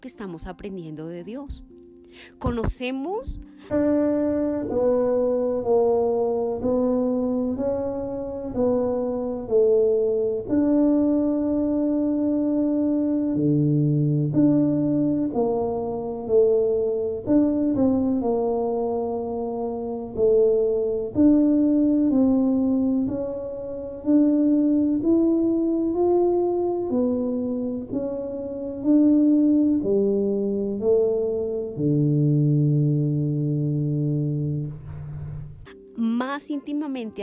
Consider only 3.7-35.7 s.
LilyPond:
\new Staff \with { instrumentName = "tuba" } { \time 4/4 \tempo 4 = 62 d'4 b4 ais4 b4 | cis'4 b4 a4 d'4~ | d'2 d4 d'4 | ais4 a4 d'8 c'8 ais4~ |
ais4 a4 d'4 c'4 | cis'4 d'4 e'4 f'4 | b4 cis'4 d'4 g4 | a4 d2. | }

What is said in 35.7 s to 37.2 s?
más íntimamente